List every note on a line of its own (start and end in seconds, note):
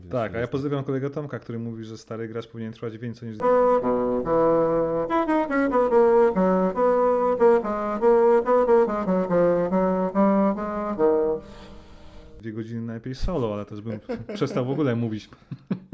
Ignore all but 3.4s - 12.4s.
3.40 3.80 B3
3.80 4.22 B2
4.24 5.07 E3
5.09 5.26 E4
5.26 5.47 D#4
5.49 5.70 C#4
5.70 5.89 B3
5.89 6.31 A#3
6.34 6.74 F#3
6.74 7.37 B3
7.38 7.59 A#3
7.63 8.00 G#3
8.00 8.42 A#3
8.45 8.66 B3
8.66 8.86 A#3
8.86 9.05 G#3
9.05 9.26 F#3
9.29 9.70 F3
9.70 10.12 F#3
10.13 10.54 G3
10.54 10.96 G#3
10.96 11.38 D#3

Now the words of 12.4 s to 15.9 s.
2 godziny, najlepiej solo, ale też bym przestał w ogóle mówić